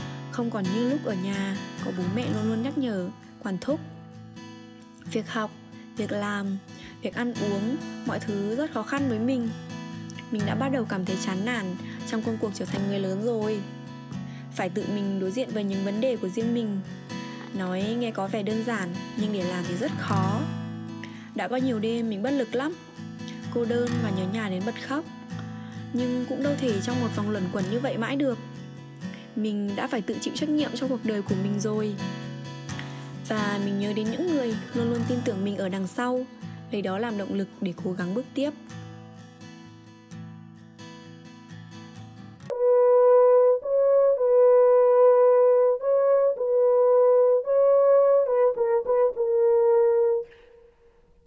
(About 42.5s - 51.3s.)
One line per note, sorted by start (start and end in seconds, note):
42.50 43.60 B4
43.62 44.16 C#5
44.16 45.80 B4
45.80 46.35 C#5
46.36 47.44 B4
47.44 48.26 C#5
48.26 48.54 B4
48.56 48.84 A#4
48.85 49.13 B4
49.16 50.26 A#4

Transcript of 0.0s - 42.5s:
Không còn như lúc ở nhà, có bố mẹ luôn luôn nhắc nhở, quản thúc. Việc học, việc làm, việc ăn uống, mọi thứ rất khó khăn với mình. Mình đã bắt đầu cảm thấy chán nản trong công cuộc trở thành người lớn rồi. Phải tự mình đối diện với những vấn đề của riêng mình. Nói nghe có vẻ đơn giản, nhưng để làm thì rất khó. Đã có nhiều đêm mình bất lực lắm. Cô đơn và nhớ nhà đến bật khóc. Nhưng cũng đâu thể trong một vòng luẩn quẩn như vậy mãi được mình đã phải tự chịu trách nhiệm cho cuộc đời của mình rồi. Và mình nhớ đến những người luôn luôn tin tưởng mình ở đằng sau. Lấy đó làm động lực để cố gắng bước tiếp.